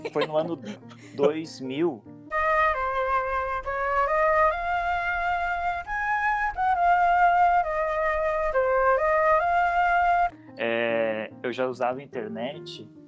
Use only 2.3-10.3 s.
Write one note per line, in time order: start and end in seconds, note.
2.30 2.74 D#5
2.74 3.63 C5
3.64 4.07 C#5
4.07 4.50 D#5
4.50 5.84 F5
5.86 6.52 G#5
6.55 6.74 F#5
6.74 7.63 F5
7.63 8.52 D#5
8.53 8.97 C5
8.97 9.39 D#5
9.39 10.28 F5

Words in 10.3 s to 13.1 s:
é, eu já usava a internet